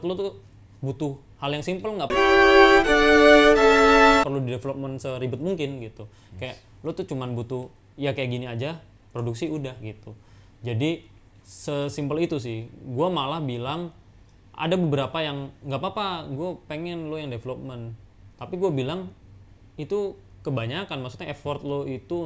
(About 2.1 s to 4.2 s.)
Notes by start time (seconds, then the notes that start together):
2.10 E4 G4 C#5 G5
2.84 D4 A4 D5 F#5
3.55 C#4 E5 A5